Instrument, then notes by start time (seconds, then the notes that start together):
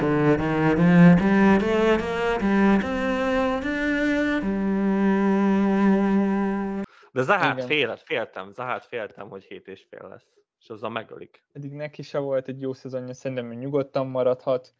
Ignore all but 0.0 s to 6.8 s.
cello
0.00 D3
0.38 D#3
0.76 F3
1.19 G3
1.60 A3
1.99 A#3
2.40 G3
2.82 C4
3.62 D4
4.42 G3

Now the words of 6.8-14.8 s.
De Zahát félt, féltem, Zahát féltem, hogy 7 és fél lesz és azzal megölik. Eddig neki se volt egy jó szezonja, szerintem hogy nyugodtan maradhat.